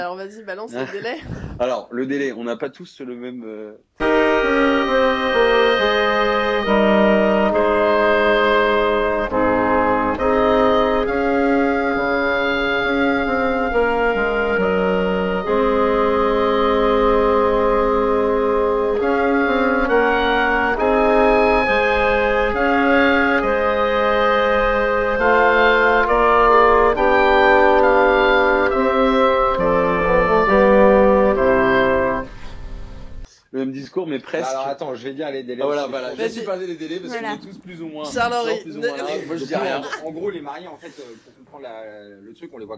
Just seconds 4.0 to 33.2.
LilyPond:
<<
  \new Staff \with { instrumentName = "oboe" } { \time 4/4 \tempo 4 = 68 dis''1 | c''2 gis'4 dis''4 | f''1 | dis''1~ |
dis''4 f''4 fis''4 gis''4~ | gis''4 f''4 dis''2 | f''4 d''4 g''4 f''4 | e''4 d''2 c''4 | }
  \new Staff \with { instrumentName = "clarinet" } { \time 4/4 ais'4 c''2 ais'4 | gis'2 dis'4 gis'4~ | gis'2. ais'4~ | ais'4 gis'2.~ |
gis'2 ais'4 gis'4 | c''4 cis''4 c''2~ | c''4 ais'8 gis'8 g'2~ | g'4 a'4 g'2 | }
  \new Staff \with { instrumentName = "trombone" } { \time 4/4 g'2 gis'4 dis'4~ | dis'2 c'4 dis'4 | cis'1~ | cis'4 c'2.~ |
c'4 cis'2 dis'4 | gis'1 | f'2 d'2 | c'4. b16 a16 b4 e'4 | }
  \new Staff \with { instrumentName = "bassoon" } { \time 4/4 dis'8 cis'8 c'8 ais8 gis4 g4 | gis2 gis,4 c'4 | cis'4 cis4 cis'8 c'8 ais8 gis8 | fis4 gis2.~ |
gis4 cis'8 c'8 ais4 c'4 | gis4 cis'4 gis2 | a4 ais4 b2 | c'4 f4 g4 c4 | }
>>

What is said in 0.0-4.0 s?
alors vas-y, balance le délai. Alors le délai, on n'a pas tous le même euh,